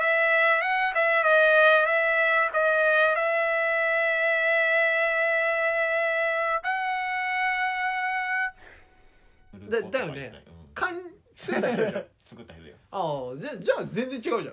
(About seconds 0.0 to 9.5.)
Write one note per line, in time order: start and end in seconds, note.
0.00 0.61 E5
0.61 0.93 F#5
0.94 1.23 E5
1.23 1.85 D#5
1.85 2.49 E5
2.53 3.15 D#5
3.15 6.62 E5
6.63 8.53 F#5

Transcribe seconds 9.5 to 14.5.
だそうだ。だよね。かん作った人じゃん。作った人よ。ああじゃあじゃあ全然違うじゃん。